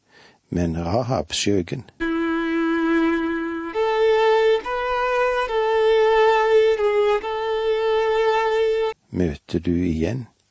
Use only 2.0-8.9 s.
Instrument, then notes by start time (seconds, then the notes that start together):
violin
2.00 E4
3.73 A4
4.64 B4
5.48 A4
6.77 G#4
7.21 A4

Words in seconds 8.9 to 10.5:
møter du igjen